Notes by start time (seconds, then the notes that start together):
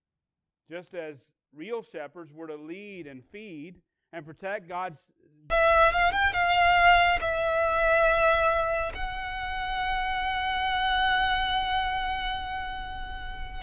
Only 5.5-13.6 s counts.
5.50 E5
5.92 F5
6.12 G5
6.33 F5
7.21 E5
8.94 F#5